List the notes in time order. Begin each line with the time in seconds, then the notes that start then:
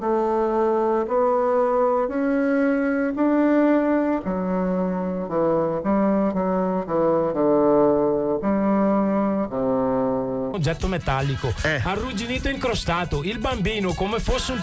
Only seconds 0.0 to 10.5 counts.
0.00 A3
1.07 B3
2.08 C#4
3.15 D4
4.25 F#3
5.28 E3
5.83 G3
6.33 F#3
6.86 E3
7.33 D3
8.42 G3
9.49 C3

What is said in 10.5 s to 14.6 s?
oggetto metallico. Eh. Arrugginito e incrostato. Il bambino, come fosse un